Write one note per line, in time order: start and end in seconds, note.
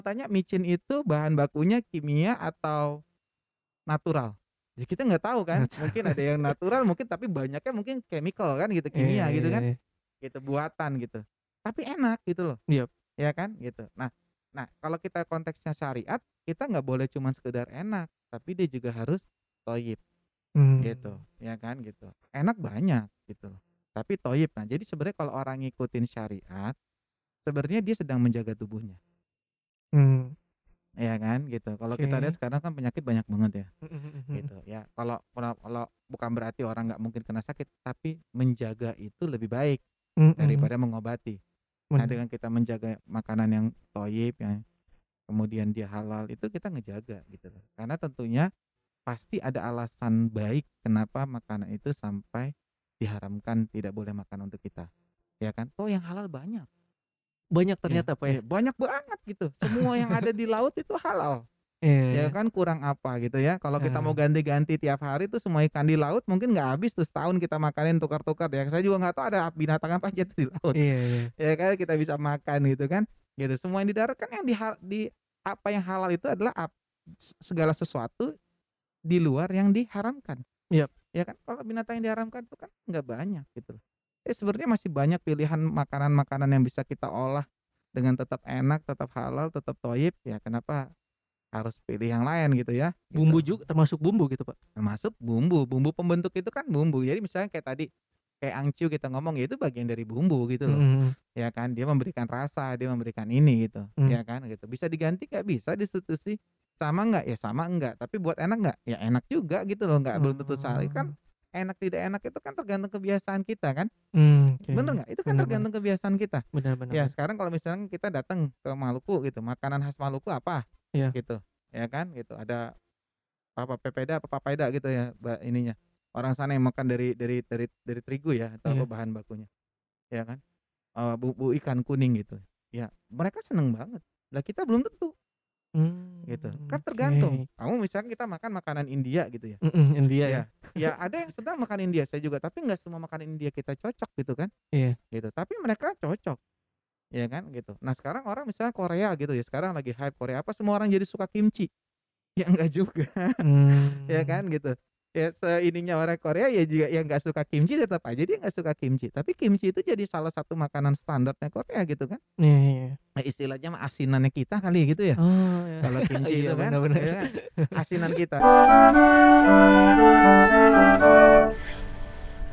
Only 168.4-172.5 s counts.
168.40 168.66 B3
168.40 168.66 D4
168.40 168.92 G5
168.66 168.91 A3
168.66 168.91 C#4
168.66 168.92 E4
168.91 170.46 D4
168.91 169.43 D4
168.91 169.43 F#4
168.91 169.44 F#5
169.43 169.95 G3
169.43 169.95 B4
169.43 169.70 E5
169.72 169.85 F#5
169.85 169.96 G5
169.95 170.21 A3
169.95 170.71 A4
169.95 170.47 F#5
170.22 170.47 G3
170.47 170.73 A3
170.47 170.99 C#4
170.47 170.99 E5
170.71 170.99 G2
170.71 170.97 G4
170.98 171.51 D3
170.98 171.52 A3
170.98 171.50 F#4
170.98 171.51 D5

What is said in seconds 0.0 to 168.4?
tanya micin itu bahan bakunya kimia atau natural ya kita nggak tahu kan mungkin ada yang natural mungkin tapi banyaknya mungkin chemical kan gitu kimia gitu iya, kan. iya. gitu buatan gitu. Tapi enak gitu loh. Yap. ya kan gitu. Nah nah kalau kita konteksnya syariat kita nggak boleh cuma sekedar enak tapi dia juga harus toyib. Hmm. gitu ya kan gitu. Enak banyak gitu loh. Tapi toyib. Nah jadi sebenarnya kalau orang ngikutin syariat sebenarnya dia sedang menjaga tubuhnya. Hmm. Ya kan gitu kalau kita Oke. lihat sekarang kan penyakit banyak banget ya gitu ya kalau kalau bukan berarti orang nggak mungkin kena sakit tapi menjaga itu lebih baik daripada mengobati Nah dengan kita menjaga makanan yang toyib yang kemudian dia halal itu kita ngejaga gitu loh. Karena tentunya pasti ada alasan baik kenapa makanan itu sampai diharamkan tidak boleh makan untuk kita. Ya kan? Toh yang halal banyak. Banyak ternyata pak ya Iya, banyak banget gitu. Semua yang ada di laut itu halal. Iya. Ya kan kurang apa gitu ya. Kalau kita Hmm. mau ganti-ganti tiap hari tuh semua ikan di laut mungkin nggak habis tuh setahun kita makanin tukar-tukar ya. Saya juga nggak tahu ada binatang apa aja tuh di laut iya iya ya kan kita bisa makan gitu kan gitu semua yang di darat kan yang di, di apa yang halal itu adalah ap- segala sesuatu di luar yang diharamkan Yap. ya kan kalau binatang yang diharamkan itu kan nggak banyak gitu eh sebenarnya masih banyak pilihan makanan-makanan yang bisa kita olah dengan tetap enak tetap halal tetap toyib ya kenapa harus pilih yang lain gitu ya Gitu. bumbu juga termasuk bumbu gitu pak? Termasuk bumbu bumbu pembentuk itu kan bumbu. Jadi misalnya kayak tadi kayak angcu kita ngomong ya itu bagian dari bumbu gitu loh. Mhm. ya kan dia memberikan rasa dia memberikan ini gitu Hmm. ya kan gitu. Bisa diganti nggak? Bisa disubstitusi sama nggak? Ya sama enggak tapi buat enak nggak? Ya enak juga gitu loh nggak belum tentu salah. Kan enak tidak enak itu kan tergantung kebiasaan kita kan? Hmm, oke. bener nggak? Itu kan Bener, tergantung kebiasaan kita. Benar-benar ya sekarang kalau misalnya kita datang ke Maluku gitu makanan khas Maluku apa? Iya. gitu ya kan? Gitu ada apa pepeda apa papeda gitu ya ininya. Orang sana yang makan dari dari dari dari terigu ya atau apa bahan bakunya. Ya kan? Eh, bumbu ikan kuning gitu. Ya mereka seneng banget. Lah kita belum tentu Hmm, gitu. kan tergantung. Kamu misalnya kita makan makanan India gitu ya. India ya. Iya. ya ada yang sedang makan India saya juga. Tapi nggak semua makanan India kita cocok gitu kan. Iya. gitu. Tapi mereka cocok. Ya kan? Gitu. Nah sekarang orang misalnya Korea gitu ya. Sekarang lagi hype Korea. Apa semua orang jadi suka kimchi? Ya enggak juga. Hmm. ya kan? Gitu ya seininya orang Korea ya juga yang nggak suka kimchi tetap aja dia nggak suka kimchi tapi kimchi itu jadi salah satu makanan standarnya Korea gitu kan Iya, iya. nah, istilahnya mah asinannya kita kali gitu ya Oh, ya. kalau kimchi Iya, itu kan, benar-benar. ya kan? asinan kita